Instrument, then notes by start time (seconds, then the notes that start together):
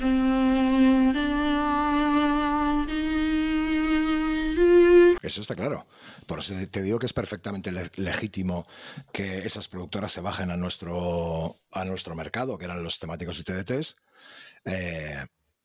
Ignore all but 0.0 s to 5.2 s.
viola
0.00 C4
1.14 D4
2.87 D#4
4.56 F4